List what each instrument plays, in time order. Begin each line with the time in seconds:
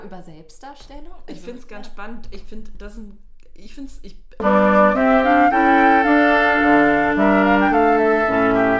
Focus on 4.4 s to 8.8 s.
4.40 clarinet G3, bassoon B3, oboe D4, flute D5
4.94 clarinet C4, bassoon C4, oboe G4, flute E5
5.23 clarinet D4, flute F5
5.50 bassoon C#4, clarinet E4, oboe A4, flute G5
6.03 clarinet D4, bassoon D4, flute F5
6.62 bassoon D3
7.15 bassoon G3, oboe A#4, flute E5
7.44 flute F5
7.60 flute G5
7.69 bassoon A3, oboe A4, flute F5
7.97 flute E5
8.26 bassoon A2, clarinet C#4
8.54 oboe G4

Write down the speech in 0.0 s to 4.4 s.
auch über Selbstdarstellung. Also, ich finde es ganz ja. spannend. Ich finde, das ein, ich finde es, ich,